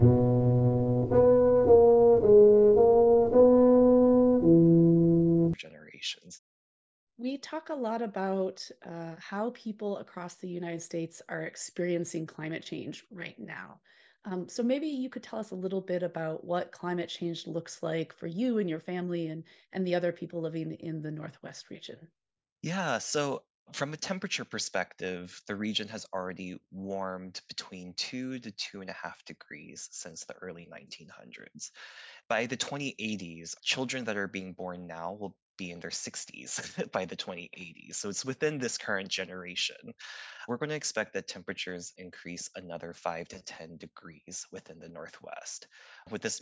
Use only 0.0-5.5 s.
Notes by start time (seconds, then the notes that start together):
0.00 B2
1.11 B3
1.66 A#3
2.22 G#3
2.75 A#3
3.32 B3
4.41 E3